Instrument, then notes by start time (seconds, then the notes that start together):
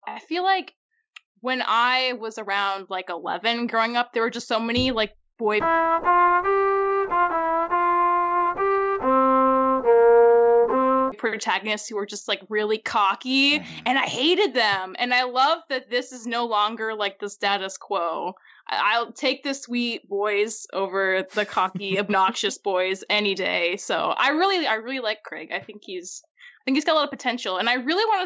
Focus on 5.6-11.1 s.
trombone
5.60 E4
6.04 F4
6.43 G4
7.10 F4
7.30 E4
7.70 F4
8.57 G4
9.02 C4
9.83 A#3
10.70 C4